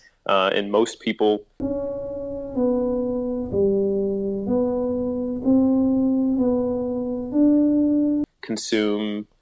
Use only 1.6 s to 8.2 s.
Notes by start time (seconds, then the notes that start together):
1.60 C#4
2.54 B3
3.51 G3
4.46 B3
5.44 C4
6.37 B3
7.31 D4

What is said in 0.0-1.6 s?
uh, and most people